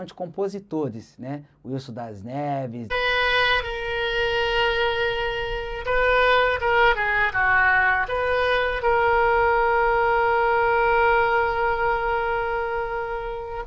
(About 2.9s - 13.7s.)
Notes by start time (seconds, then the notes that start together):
2.90 B4
3.63 A#4
5.85 B4
6.60 A#4
6.95 G#4
7.32 F#4
8.08 B4
8.82 A#4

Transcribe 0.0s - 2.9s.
de compositores, né? Wilson das Neves,